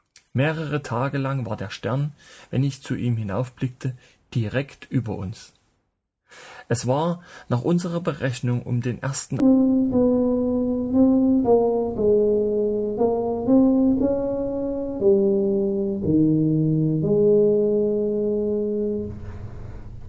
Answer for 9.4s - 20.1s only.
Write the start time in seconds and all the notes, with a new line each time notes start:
9.40 C4
9.91 B3
10.93 C4
11.44 A#3
11.96 G#3
12.97 A#3
13.46 C4
13.99 C#4
15.00 G3
16.04 D#3
17.02 G#3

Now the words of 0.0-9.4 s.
Mehrere Tage lang war der Stern, wenn ich zu ihm hinaufblickte, direkt über uns. Es war nach unserer Berechnung um den 1.